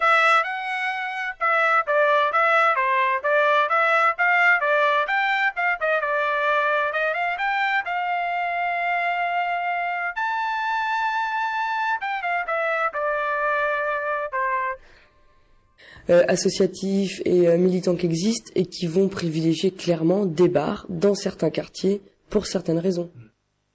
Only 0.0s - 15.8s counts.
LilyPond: \new Staff \with { instrumentName = "trumpet" } { \time 4/4 \tempo 4 = 130 e''4 fis''2 e''4 | d''4 e''4 c''4 d''4 | e''4 f''4 d''4 g''4 | f''8 dis''8 d''2 dis''8 f''8 |
g''4 f''2.~ | f''2 a''2~ | a''2 g''8 f''8 e''4 | d''2. c''4 | }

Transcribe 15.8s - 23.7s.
euh, associatifs et militants qui existent et qui vont privilégier clairement des bars dans certains quartiers pour certaines raisons.